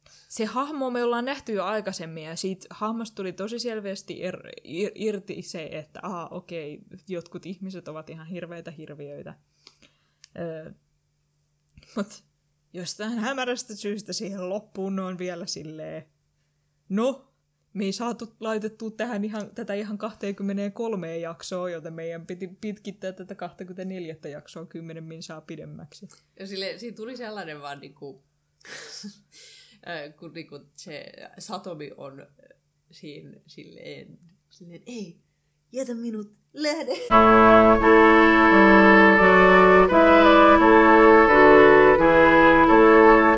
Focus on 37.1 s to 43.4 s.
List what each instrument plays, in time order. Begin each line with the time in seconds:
37.10 bassoon A2, clarinet A3, oboe E4, flute C#5
37.80 bassoon A3, clarinet E4, oboe A4
38.50 bassoon G3
39.17 bassoon F#3, clarinet F#4, flute D5
39.88 bassoon G#3, clarinet E4, oboe B4, flute E5
40.23 flute D5
40.58 bassoon A3, oboe A4, flute C#5
41.26 bassoon D3, clarinet F#4, flute B4
41.96 bassoon E3, clarinet E4, oboe G#4
42.67 bassoon A3, oboe A4, flute C#5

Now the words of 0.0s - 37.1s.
Se hahmo me ollaan nähty jo aikaisemmin ja siitä hahmosta tuli tosi selvästi er, ir, irti se, että aha, okei, jotkut ihmiset ovat ihan hirveitä hirviöitä. Öö, Mutta jostain hämärästä syystä siihen loppuun on vielä silleen, no, me ei saatu laitettua tähän ihan, tätä ihan 23 jaksoa, joten meidän piti pitkittää tätä 24 jaksoa 10 min saa pidemmäksi. Ja sille, siinä tuli sellainen vaan niinku, äh, kun niinku se Satomi on äh, siinä silleen, silleen ei, jätä minut, lähde,